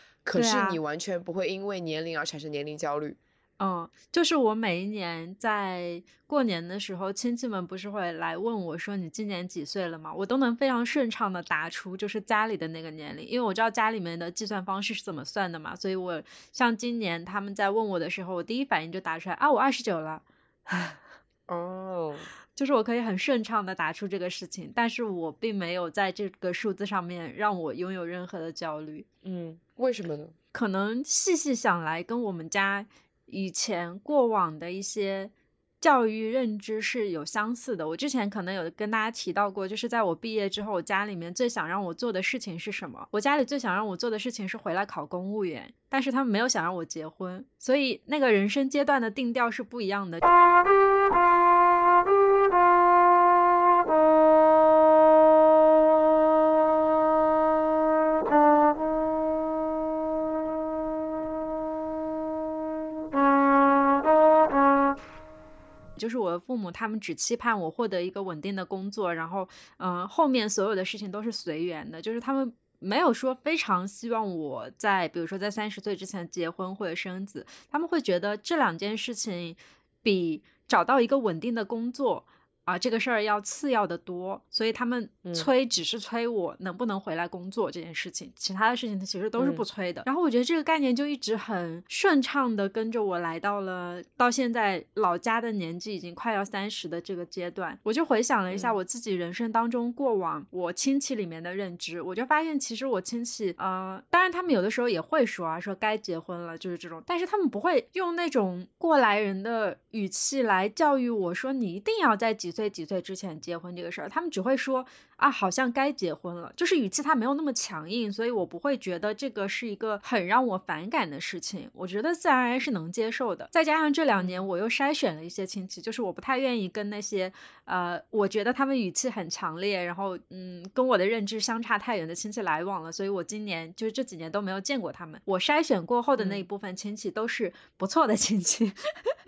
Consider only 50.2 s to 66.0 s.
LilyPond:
\new Staff \with { instrumentName = "trombone" } { \time 4/4 \tempo 4 = 130 f'4 g'4 f'2 | g'4 f'2. | dis'1~ | dis'1~ |
dis'4. d'4 dis'4.~ | dis'1~ | dis'1 | cis'2 dis'4 cis'4 | }